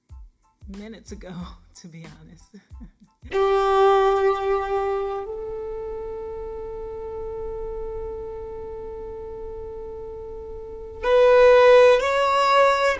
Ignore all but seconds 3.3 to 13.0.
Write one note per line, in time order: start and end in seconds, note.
3.32 5.25 G4
5.25 11.03 A4
11.03 12.00 B4
12.00 12.97 C#5